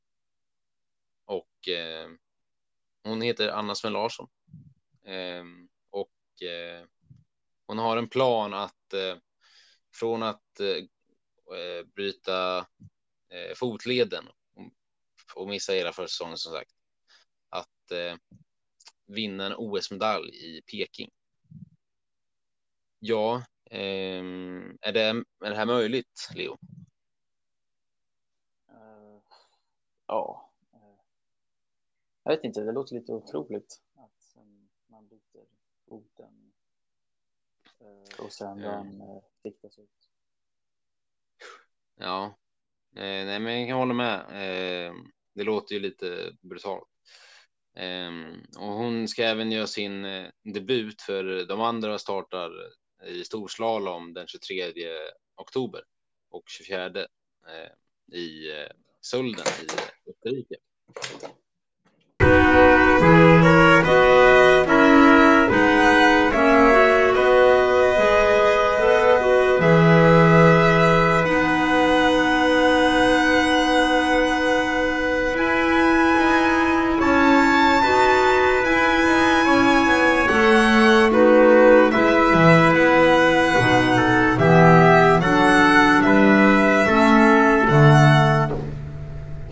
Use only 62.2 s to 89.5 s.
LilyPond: <<
  \new Staff \with { instrumentName = "violin" } { \time 4/4 \tempo 4 = 73 b'4. cis''8 dis''4 e''4 | fis''4 e''4 dis''2~ | dis''4 e''2 fis''4~ | fis''1 |
gis''2 a''2 | gis''2 fis''4 b'4 | e''4 fis''2 e''4 | fis''4 e''2 fis''4 | }
  \new Staff \with { instrumentName = "trumpet" } { \time 4/4 fis'4 gis'8 ais'8 b'4 ais'4 | b'4 cis''4 b'2~ | b'1~ | b'1~ |
b'2 cis''4 b'4~ | b'4 cis''2 fis'4 | b'2~ b'8 a'8 g'4 | a'4 b'4 a'2 | }
  \new Staff \with { instrumentName = "clarinet" } { \time 4/4 dis'4 e'4 fis'4 e'4 | dis'4 cis'8 fis'4. gis'4 | a'8 fis'8 gis'2 dis'4~ | dis'1 |
e'2. fis'4 | e'2 a'4 dis'4 | e'2 dis'4 b4 | d'2 cis'4 a4 | }
  \new Staff \with { instrumentName = "double bass" } { \time 4/4 b4 e4 b4 cis'4 | gis4 ais4 b4 gis4 | b4 e2 b4~ | b1 |
e'4 dis'4 cis'4 dis'4 | e'8 dis'8 cis'8 b8 a2 | gis8 e8 b4 b,4 e4 | fis4 g4 a4 d4 | }
>>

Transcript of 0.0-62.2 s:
Och ehm, hon heter Anna Sven Larsson. Eh, och eh, hon har en plan att eh, från att eh, eh bryta eh, fotleden och missa hela försäsongen som sagt. Att eh, vinna en OS-medalj i Peking. Ja, ehm, är, det, är det här möjligt, Leo? Uh, ja, jag vet inte, det låter lite otroligt att man byter foten eh, och sen ja. den eh, riktas ut. Ja, eh, nej, men jag kan hålla med. Det låter ju lite brutalt. Um, och hon ska även göra sin debut för de andra startar i storslalom den 23 oktober och 24 uh, i Sölden i Österrike.